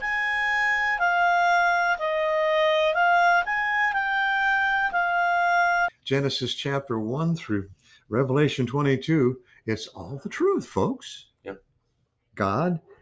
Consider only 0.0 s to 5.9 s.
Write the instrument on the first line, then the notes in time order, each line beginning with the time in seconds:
clarinet
0.00 G#5
0.98 F5
1.99 D#5
2.94 F5
3.45 G#5
3.93 G5
4.91 F5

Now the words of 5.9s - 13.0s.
Genesis chapter 1 through Revelation 22, it's all the truth, folks. Yep. God